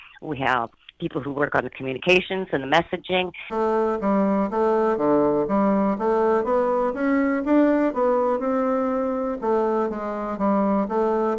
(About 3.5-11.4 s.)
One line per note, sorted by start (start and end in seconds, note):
3.50 3.98 A3
4.01 4.50 G3
4.50 4.97 A3
4.97 5.46 D3
5.48 5.97 G3
5.98 6.44 A3
6.44 6.93 B3
6.93 7.43 C#4
7.45 7.93 D4
7.93 8.39 B3
8.39 9.37 C4
9.41 9.89 A3
9.89 10.37 G#3
10.37 10.87 G3
10.88 11.37 A3